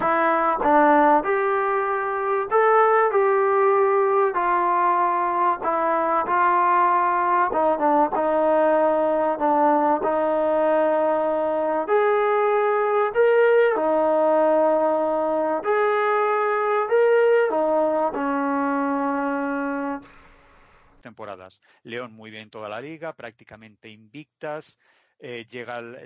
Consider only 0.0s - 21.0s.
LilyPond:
\new Staff \with { instrumentName = "trombone" } { \time 4/4 \tempo 4 = 96 e'4 d'4 g'2 | a'4 g'2 f'4~ | f'4 e'4 f'2 | dis'8 d'8 dis'2 d'4 |
dis'2. gis'4~ | gis'4 ais'4 dis'2~ | dis'4 gis'2 ais'4 | dis'4 cis'2. | }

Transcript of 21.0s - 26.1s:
temporadas. León muy bien toda la liga, prácticamente invictas. llega,